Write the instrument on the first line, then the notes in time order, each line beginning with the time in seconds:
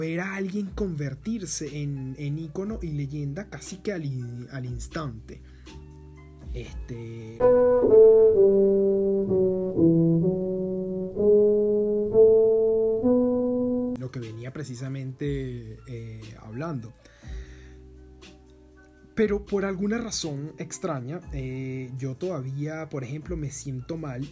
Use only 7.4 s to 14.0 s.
tuba
7.40 B3
7.89 A3
8.34 G3
9.28 F#3
9.77 E3
10.21 F#3
11.18 G#3
12.11 A3
13.02 B3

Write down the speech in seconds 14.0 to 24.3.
lo que venía precisamente eh, hablando. Pero por alguna razón extraña, eh, yo todavía, por ejemplo, me siento mal